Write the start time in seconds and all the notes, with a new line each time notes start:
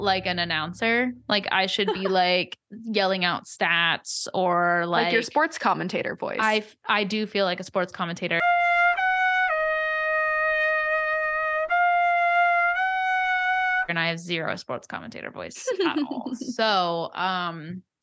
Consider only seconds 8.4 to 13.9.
8.40 F5
8.96 F#5
9.49 D#5
11.69 F5
12.74 F#5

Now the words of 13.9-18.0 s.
and I have zero sports commentator voice at all. So um,